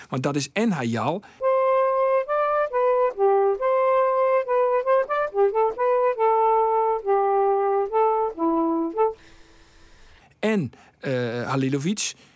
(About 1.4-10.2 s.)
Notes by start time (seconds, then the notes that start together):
1.40 C5
2.26 D5
2.70 B4
3.14 G4
3.59 C5
4.44 B4
4.83 C5
5.07 D5
5.31 G4
5.51 A4
5.76 B4
6.15 A4
7.02 G4
7.89 A4
8.34 E4
8.93 A4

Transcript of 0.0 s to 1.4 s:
Want dat is en Hayal